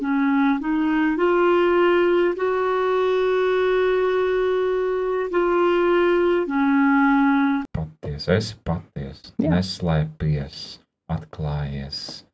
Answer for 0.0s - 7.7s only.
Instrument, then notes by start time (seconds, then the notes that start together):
clarinet
0.00 C#4
0.59 D#4
1.17 F4
2.35 F#4
5.30 F4
6.47 C#4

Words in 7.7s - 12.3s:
Patiesi, esi patiesi, Jā. neslēpies, atklājies,